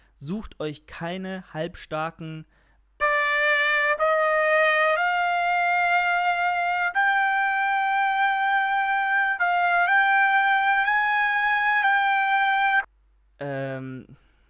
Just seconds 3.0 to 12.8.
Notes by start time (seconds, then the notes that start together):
3.00 D5
3.98 D#5
4.96 F5
6.93 G5
9.39 F5
9.87 G5
10.85 G#5
11.83 G5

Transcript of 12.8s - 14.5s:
ähm,